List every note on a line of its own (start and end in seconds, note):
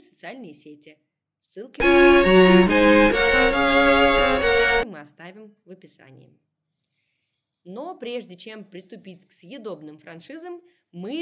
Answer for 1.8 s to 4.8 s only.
1.80 2.25 C#4
1.80 2.24 F4
1.80 2.68 C#5
1.80 2.23 G#5
2.23 2.66 F#3
2.23 2.45 F#4
2.23 2.67 A#5
2.47 2.66 F4
2.66 3.10 G#3
2.66 3.10 D#4
2.66 3.11 C5
2.66 3.13 G#5
3.11 3.32 A#3
3.11 3.53 A#4
3.11 4.83 C#5
3.11 3.52 F#5
3.32 3.51 C4
3.51 4.16 C#4
3.51 4.40 G#4
3.51 4.39 F5
4.19 4.41 C4
4.41 4.83 A#3
4.41 4.83 A#4
4.41 4.83 F#5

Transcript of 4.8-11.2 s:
мы оставим в описании. Но прежде чем приступить к съедобным франшизам, мы